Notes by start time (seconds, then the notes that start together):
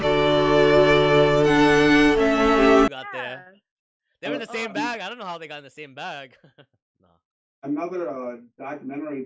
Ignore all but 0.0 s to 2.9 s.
0.00 D3 F#4 A4 D5
1.44 D4 F#5
2.15 A3 C#4 E5
2.55 G4